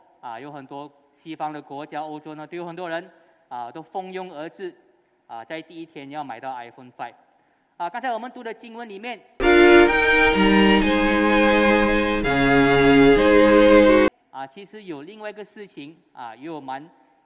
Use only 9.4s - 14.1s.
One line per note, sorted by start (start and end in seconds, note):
9.40 9.87 D4
9.40 9.89 F4
9.40 10.81 A#4
9.40 9.87 F5
9.87 10.34 D#4
9.87 12.24 D#4
9.87 10.34 G5
10.34 10.81 G3
10.34 10.81 A#5
10.81 12.23 G#3
10.81 12.22 C5
10.81 12.21 G#5
12.22 13.15 C#3
12.22 13.16 C#4
12.22 13.86 G#4
12.22 13.17 F5
13.15 14.08 G#3
13.15 14.08 D#4
13.15 14.08 C5
13.87 14.08 F#4